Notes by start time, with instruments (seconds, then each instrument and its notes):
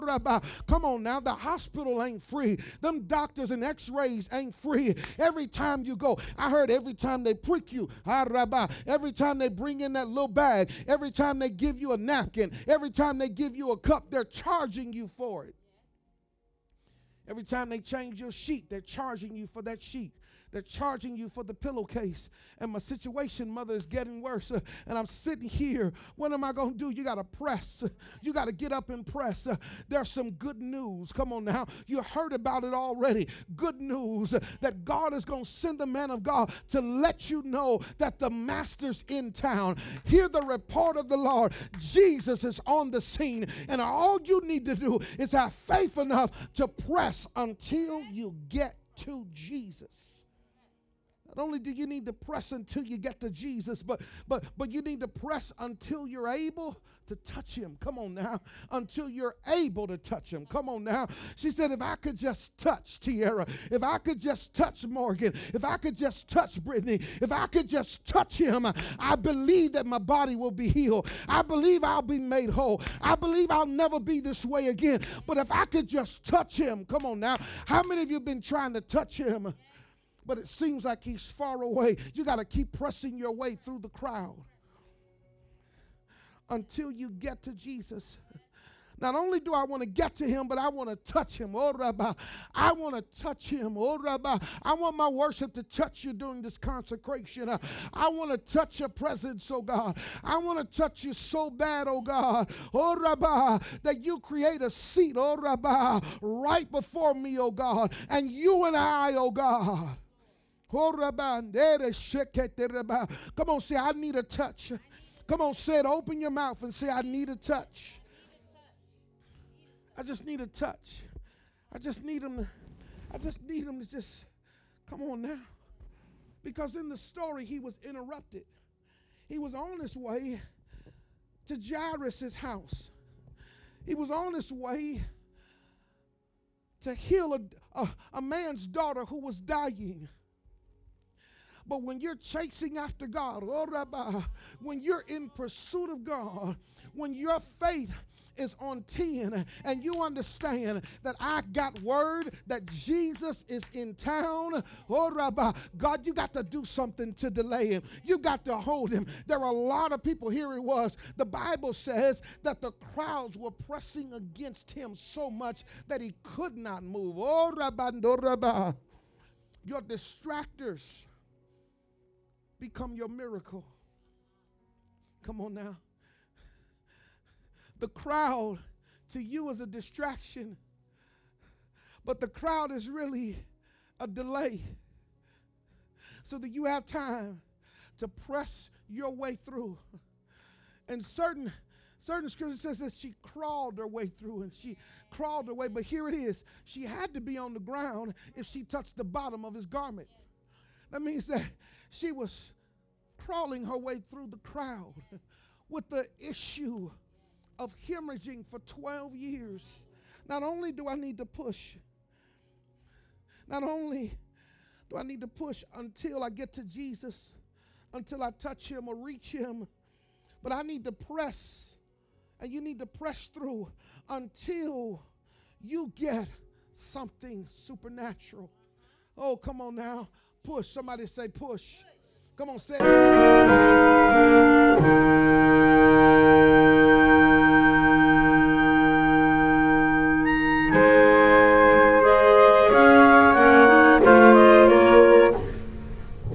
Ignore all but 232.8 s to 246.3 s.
232.80 double bass B3, clarinet D#4 D#5, flute F#4
233.14 double bass A#3
233.46 double bass G#3, flute B4, clarinet F5
234.10 double bass A#3, clarinet D4, flute A#4
234.78 double bass D#3, clarinet D#4 G5
240.24 clarinet A#5
240.70 double bass G#3, flute C5, clarinet G#5
242.02 clarinet G#4 D#5
242.68 double bass C#4, flute C#5, clarinet F5
243.33 double bass A#3, clarinet C#4 F#5
243.67 clarinet D#4
244.02 double bass A3, clarinet F4 F5, flute C5
244.33 clarinet D#5
244.66 double bass A#3, flute A#4, clarinet C#5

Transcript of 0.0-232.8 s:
Rabbi, come on now. The hospital ain't free. Them doctors and x-rays ain't free. Every time you go, I heard every time they prick you, ah, Rabbi, every time they bring in that little bag, every time they give you a napkin, every time they give you a cup, they're charging you for it. Every time they change your sheet, they're charging you for that sheet. They're charging you for the pillowcase. And my situation, mother, is getting worse. And I'm sitting here. What am I going to do? You got to press. You got to get up and press. There's some good news. Come on now. You heard about it already. Good news that God is going to send the man of God to let you know that the master's in town. Hear the report of the Lord. Jesus is on the scene. And all you need to do is have faith enough to press until you get to Jesus. Not only do you need to press until you get to Jesus, but but but you need to press until you're able to touch him. Come on now. Until you're able to touch him. Come on now. She said, if I could just touch Tiara, if I could just touch Morgan, if I could just touch Brittany, if I could just touch him, I believe that my body will be healed. I believe I'll be made whole. I believe I'll never be this way again. But if I could just touch him, come on now. How many of you been trying to touch him? But it seems like he's far away. You got to keep pressing your way through the crowd until you get to Jesus. Not only do I want to get to him, but I want to touch him. Oh, Rabbi. I want to touch him. Oh, Rabbi. I want my worship to touch you during this consecration. I want to touch your presence, oh God. I want to touch you so bad, oh God. Oh, Rabbi, that you create a seat, oh, Rabbi, right before me, oh God. And you and I, oh God. Come on, say, I need a touch. Come on, say it. Open your mouth and say, I need a touch. I just need a touch. I just need him to, I just need him to just come on now. Because in the story, he was interrupted. He was on his way to Jairus' house. He was on his way to heal a, a, a man's daughter who was dying. But when you're chasing after God, oh, Rabbi, when you're in pursuit of God, when your faith is on 10 and you understand that I got word that Jesus is in town, oh, Rabbi, God, you got to do something to delay him. You got to hold him. There are a lot of people, here it was. The Bible says that the crowds were pressing against him so much that he could not move. Oh, oh your distractors become your miracle. Come on now. The crowd to you is a distraction, but the crowd is really a delay so that you have time to press your way through. And certain certain scripture says that she crawled her way through and she crawled her way, but here it is. She had to be on the ground if she touched the bottom of his garment. That means that she was crawling her way through the crowd with the issue of hemorrhaging for 12 years. Not only do I need to push, not only do I need to push until I get to Jesus, until I touch him or reach him, but I need to press, and you need to press through until you get something supernatural. Oh, come on now. Push. Somebody say, push. Come on, say